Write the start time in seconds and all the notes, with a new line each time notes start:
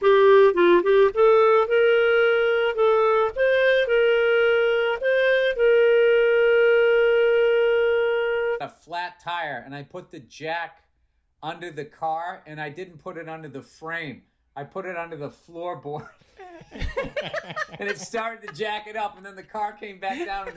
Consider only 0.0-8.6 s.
0.01 G4
0.54 F4
0.83 G4
1.14 A4
1.67 A#4
2.75 A4
3.35 C5
3.87 A#4
5.00 C5
5.56 A#4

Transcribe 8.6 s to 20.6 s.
a flat tire, and I put the jack under the car, and I didn't put it under the frame. I put it under the floorboard, and it started to jack it up, and then the car came back down, and